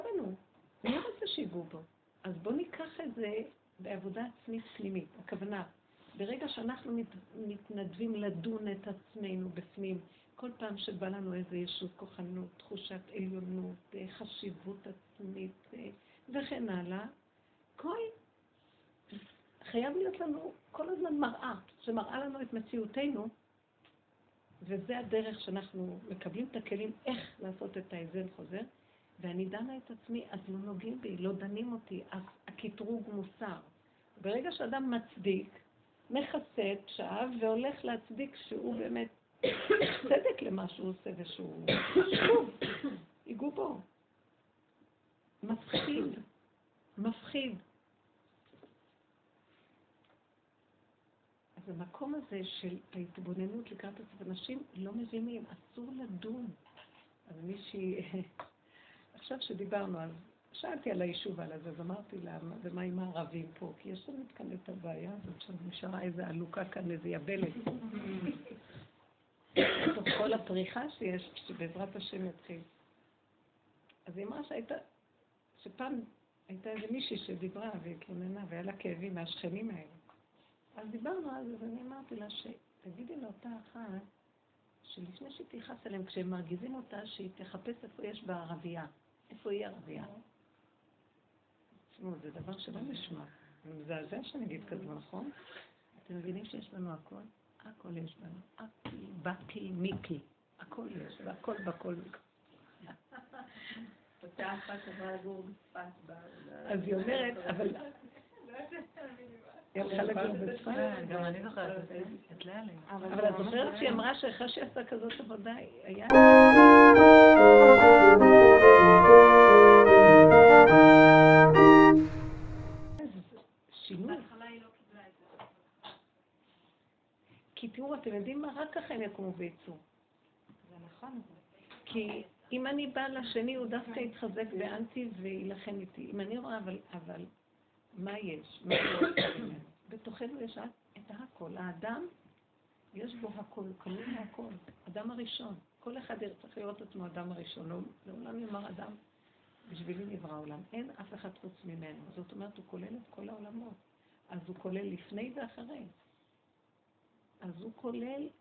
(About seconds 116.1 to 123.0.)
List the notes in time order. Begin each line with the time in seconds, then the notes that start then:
116.10 C4 D#4 C5 G#5
116.52 D4 F4 A#4
116.94 D#4 G5
117.36 G#3 C5 F5
117.59 D4
117.66 C4
117.79 A#3 D4 A#4
117.99 G3 G#4
118.18 C4 D#4 G4 D#5
118.40 A#3
118.60 A3 F4 C5
118.79 F3 A4
119.01 A#3 A#4 D5
119.47 G#3
119.85 G3 D#4 D#5
120.04 D#3
120.29 A#3 F5
120.48 D4
120.66 D#3 D#4 G5
121.54 D#4 G4 A#5